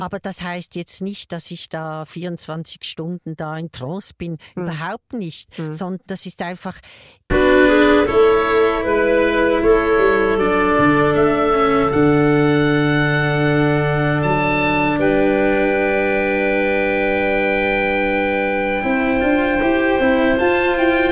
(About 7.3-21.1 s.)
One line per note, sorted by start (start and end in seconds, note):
7.30 8.07 B3
7.30 8.06 D4
7.30 7.67 F#4
7.30 8.07 B4
7.67 8.05 G#4
8.05 8.84 A3
8.05 10.38 E4
8.05 8.82 A4
8.05 8.84 C#5
8.83 9.61 G#3
8.83 9.59 B4
8.83 9.63 B4
9.62 9.98 A3
9.62 14.98 A4
9.62 10.38 C#5
9.98 10.36 G3
10.36 10.75 F#3
10.36 11.52 D4
10.36 11.14 D5
10.78 11.14 D3
11.14 11.91 A3
11.14 11.91 E5
11.52 11.91 C#4
11.91 14.23 D3
11.91 18.82 D4
11.91 14.22 F#5
14.22 14.98 F#3
14.22 14.99 A5
14.98 18.82 G3
14.98 18.83 B4
14.98 20.38 G5
18.82 19.22 C4
18.82 19.20 E4
18.82 21.12 C5
19.20 19.60 D4
19.20 19.59 F4
19.60 19.98 E4
19.60 20.00 G4
19.99 20.38 C4
19.99 20.38 E4
20.38 21.12 F4
20.38 20.75 F4
20.38 20.76 A5
20.75 21.12 E4
20.75 21.12 G5